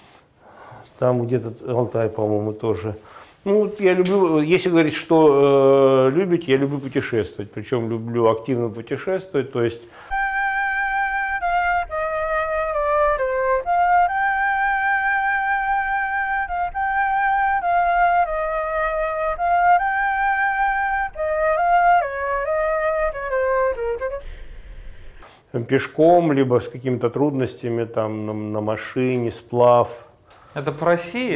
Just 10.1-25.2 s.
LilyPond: \new Staff \with { instrumentName = "flute" } { \time 4/4 \tempo 4 = 136 g''2. f''4 | dis''2 d''4 c''4 | f''4 g''2.~ | g''2~ g''8 f''8 g''4~ |
g''4 f''4. dis''4.~ | dis''4 f''4 g''2~ | g''4 dis''4 f''4 cis''4 | dis''4. cis''8 c''4 ais'8 c''16 cis''16 | }